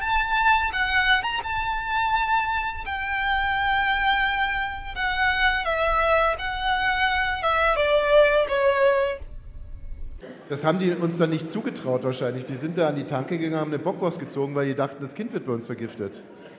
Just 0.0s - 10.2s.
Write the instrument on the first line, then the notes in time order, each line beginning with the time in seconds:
violin
0.00 A5
0.72 F#5
1.23 A#5
1.43 A5
2.85 G5
4.94 F#5
5.65 E5
6.38 F#5
7.42 E5
7.76 D5
8.48 C#5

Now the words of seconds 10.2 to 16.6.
Das haben die uns dann nicht zugetraut wahrscheinlich. Die sind da an die Tanke gegangen, haben eine Bockwurst gezogen, weil die dachten, das Kind wird bei uns vergiftet.